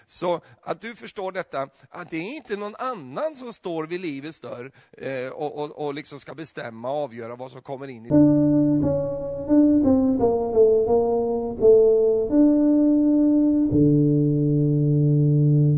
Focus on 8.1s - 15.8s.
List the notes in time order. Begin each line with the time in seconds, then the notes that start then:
8.10 D4
8.82 C#4
9.47 D4
9.83 C4
10.19 A#3
10.53 A3
10.87 A#3
11.60 A3
12.30 D4
13.71 D3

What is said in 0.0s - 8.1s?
Så att du förstår detta, att det är inte någon annan som står vid livets dörr eh, och, och, och liksom ska bestämma och avgöra vad som kommer in i